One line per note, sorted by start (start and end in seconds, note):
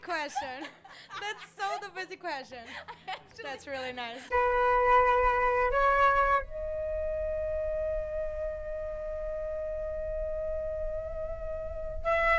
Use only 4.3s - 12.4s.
4.30 5.71 B4
5.71 6.41 C#5
6.42 12.04 D#5
12.04 12.39 E5